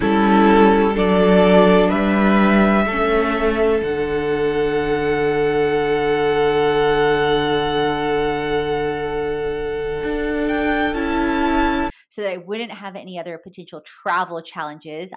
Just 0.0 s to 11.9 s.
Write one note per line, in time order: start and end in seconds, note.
0.00 0.96 G3
0.00 0.93 C#4
0.00 0.93 E4
0.00 0.96 A4
0.93 1.91 F#3
0.93 2.85 D4
0.93 1.89 A4
0.93 1.89 D5
1.89 2.86 G3
1.89 2.84 B4
1.89 3.80 E5
2.86 3.81 A3
2.86 3.81 C#4
2.86 11.90 A4
3.81 10.02 D3
3.81 10.95 D4
3.81 10.47 F#5
10.03 10.94 D4
10.47 10.94 G5
10.94 11.89 C#4
10.94 11.90 E4
10.94 11.89 A5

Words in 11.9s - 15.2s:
so that I wouldn't have any other potential travel challenges.